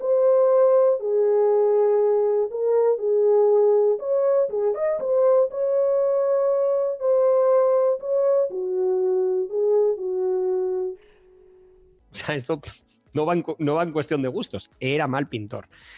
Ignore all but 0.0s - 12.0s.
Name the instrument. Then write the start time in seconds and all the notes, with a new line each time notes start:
horn
0.00 C5
1.00 G#4
2.50 A#4
2.98 G#4
3.99 C#5
4.49 G#4
4.74 D#5
5.00 C5
5.50 C#5
6.99 C5
8.00 C#5
8.50 F#4
9.49 G#4
9.97 F#4